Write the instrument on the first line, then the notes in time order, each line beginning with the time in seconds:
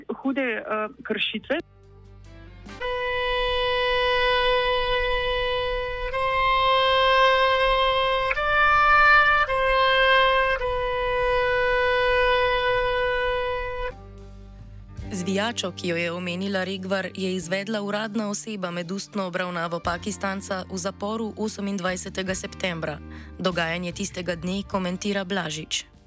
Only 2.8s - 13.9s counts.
oboe
2.80 B4
6.11 C5
8.35 D5
9.47 C5
10.59 B4